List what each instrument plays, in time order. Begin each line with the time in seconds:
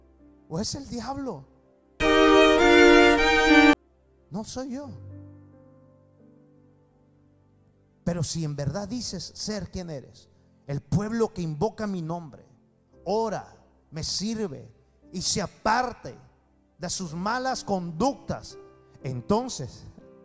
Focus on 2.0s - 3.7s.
2.00 cello D#4, viola G4, violin A#4 D#5
2.57 cello D4, viola F4, violin F5
3.17 cello D#4, viola D#4, violin G5
3.48 viola D4